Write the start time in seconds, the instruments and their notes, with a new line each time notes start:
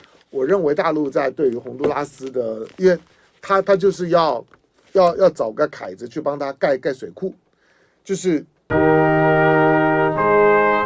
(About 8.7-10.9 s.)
8.70 tuba D#3, trombone D#4, horn G4, trumpet A#4
10.14 tuba G#3, horn G#4, trumpet C5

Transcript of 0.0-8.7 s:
我认为大陆在对于洪都拉斯的，因为他他就是要要要找个凯子去帮他盖盖水库，就是